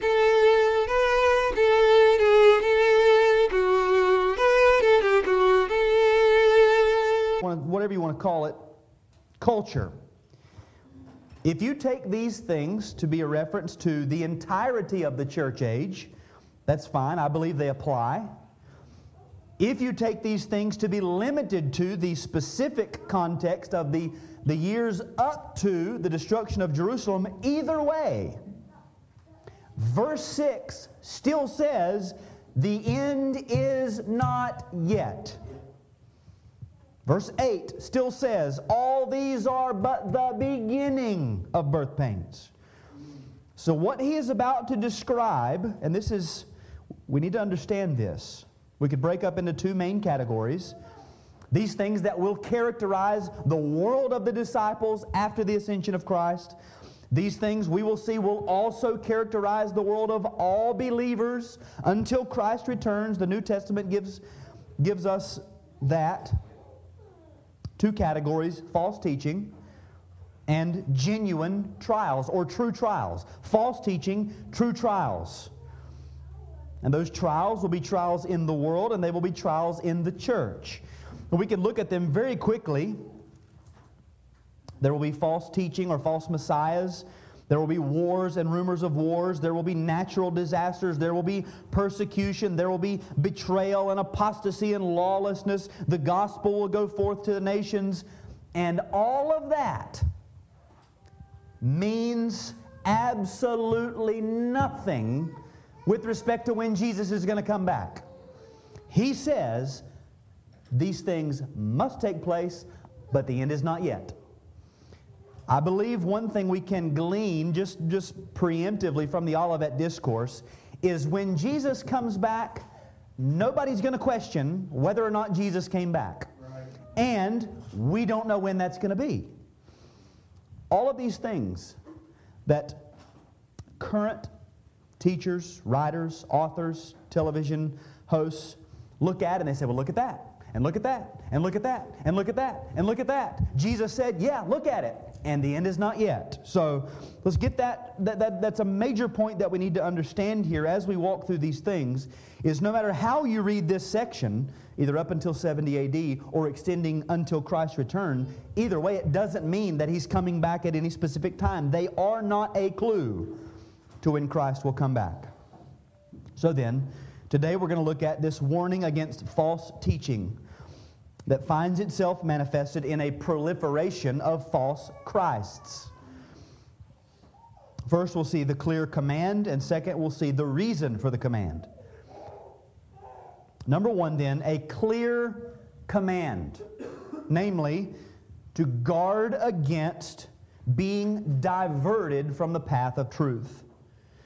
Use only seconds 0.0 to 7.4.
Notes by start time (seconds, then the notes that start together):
0.01 A4
0.87 B4
1.55 A4
2.18 G#4
2.62 A4
3.51 F#4
4.37 B4
4.80 A4
5.01 G4
5.26 F#4
5.68 A4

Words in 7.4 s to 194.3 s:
want, whatever you want to call it, culture. If you take these things to be a reference to the entirety of the church age, that's fine. I believe they apply. If you take these things to be limited to the specific context of the, the years up to the destruction of Jerusalem, either way, verse 6 still says, The end is not yet. Verse 8 still says, All these are but the beginning of birth pains. So, what he is about to describe, and this is, we need to understand this. We could break up into two main categories. These things that will characterize the world of the disciples after the ascension of Christ. These things we will see will also characterize the world of all believers until Christ returns. The New Testament gives, gives us that two categories false teaching and genuine trials or true trials. False teaching, true trials. And those trials will be trials in the world and they will be trials in the church. And we can look at them very quickly. There will be false teaching or false messiahs there will be wars and rumors of wars. There will be natural disasters. There will be persecution. There will be betrayal and apostasy and lawlessness. The gospel will go forth to the nations. And all of that means absolutely nothing with respect to when Jesus is going to come back. He says these things must take place, but the end is not yet. I believe one thing we can glean just, just preemptively from the Olivet Discourse is when Jesus comes back, nobody's going to question whether or not Jesus came back. Right. And we don't know when that's going to be. All of these things that current teachers, writers, authors, television hosts look at and they say, well, look at that and look at that, and look at that, and look at that, and look at that. Jesus said, Yeah, look at it. And the end is not yet. So let's get that, that, that. That's a major point that we need to understand here as we walk through these things is no matter how you read this section, either up until 70 AD or extending until Christ's return, either way, it doesn't mean that he's coming back at any specific time. They are not a clue to when Christ will come back. So then, today we're going to look at this warning against false teaching that finds itself manifested in a proliferation of false Christs. First, we'll see the clear command, and second, we'll see the reason for the command. Number one, then, a clear command, namely, to guard against being diverted from the path of truth.